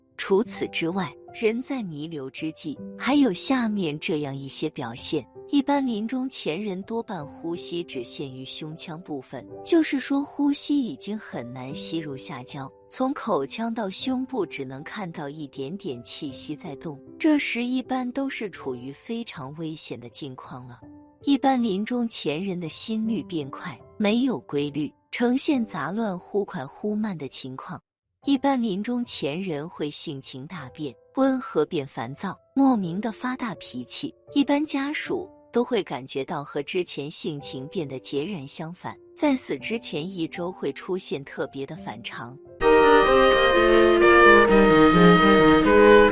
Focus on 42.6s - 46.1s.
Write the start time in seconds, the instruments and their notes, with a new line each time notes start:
42.60 cello D#4, viola G4, horn A#4, oboe D#5
42.82 cello D4
43.05 cello C4, horn C5
43.32 cello A#3
43.52 cello A3, viola F4
44.00 cello A#3, horn A#4, oboe D5
44.24 cello G#3
44.48 cello G3, viola D#4, oboe D#5
44.69 cello D#3
44.93 cello F3, horn G#4
45.19 cello G3, horn A#4
45.39 cello D#3
45.64 cello G#3, horn G#4, oboe B4